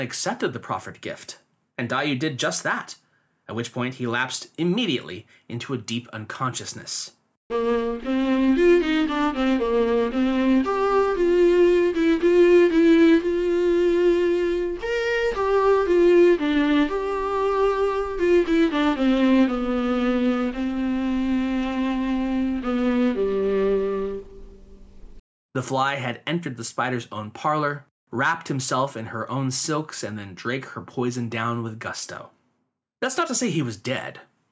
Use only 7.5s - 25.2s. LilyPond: \new Staff \with { instrumentName = "viola" } { \time 4/4 \tempo 4 = 115 ais4 c'4 f'8 dis'8 d'8 c'8 | ais4 c'4 g'4 f'4~ | f'8 e'8 f'4 e'4 f'4~ | f'2 ais'4 g'4 |
f'4 d'4 g'2~ | g'8 f'8 e'8 d'8 c'4 b4~ | b4 c'2.~ | c'4 b4 g2 | }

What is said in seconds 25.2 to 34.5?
The fly had entered the spider's own parlor, wrapped himself in her own silks, and then drank her poison down with gusto. That's not to say he was dead.